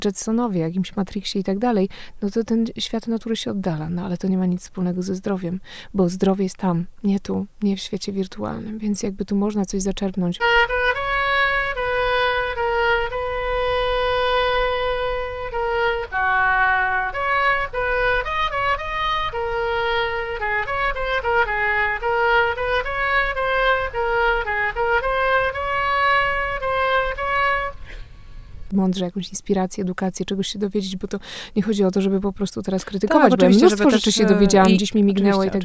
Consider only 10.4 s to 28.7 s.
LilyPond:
\new Staff \with { instrumentName = "oboe" } { \time 4/4 \tempo 4 = 111 ais'8 b'8 cis''4. b'4. | ais'4 b'2.~ | b'4. ais'4 fis'4.~ | fis'8 cis''4 b'4 dis''8 cis''8 dis''8~ |
dis''8 ais'2 gis'8 cis''8 c''8 | ais'8 gis'4 ais'4 b'8 cis''4 | c''4 ais'4 gis'8 ais'8 c''4 | cis''2 c''4 cis''4 | }